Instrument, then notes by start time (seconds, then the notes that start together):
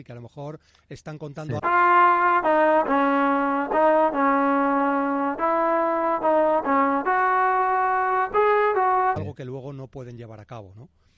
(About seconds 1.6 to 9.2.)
trombone
1.63 F4
2.43 D#4
2.86 C#4
3.72 D#4
4.13 C#4
5.38 E4
6.21 D#4
6.65 C#4
7.05 F#4
8.33 G#4
8.75 F#4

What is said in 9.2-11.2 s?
algo que luego no pueden llevar a cabo, ¿no?